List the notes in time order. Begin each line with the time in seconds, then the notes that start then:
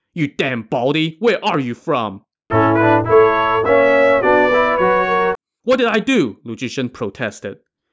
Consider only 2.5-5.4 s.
2.50 A2 C#4 E4 A4
2.74 B4
2.81 D4
3.04 A3 E4 A4 C#5
3.64 A#3 C#4 C#5 E5
4.21 B3 D4 F#4 D5
4.47 E4 B4
4.77 F#3 F#4 C#5
5.07 A#4